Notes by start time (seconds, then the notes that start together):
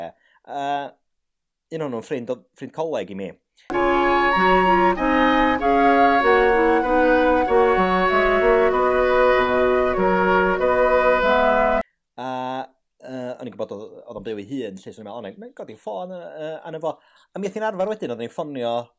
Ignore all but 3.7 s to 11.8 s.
3.70 C#3 F4 C#5 G#5
4.31 F#3 F#4 A#5
4.65 F4
4.95 C4 D#4 D#5 G#5
5.58 C#4 G#4 C#5 F5
6.20 A#3 F#4 F#5
6.53 E4
6.82 B3 D#4 B4
7.46 A#3 F#4 C#5
7.76 F#3
8.08 G#3 E5
8.40 A#3
8.70 B3 B4 D#5
9.35 B2
9.93 F#3 A#4 C#5
10.58 B3 B4 D#5
11.21 G#3 B3 E5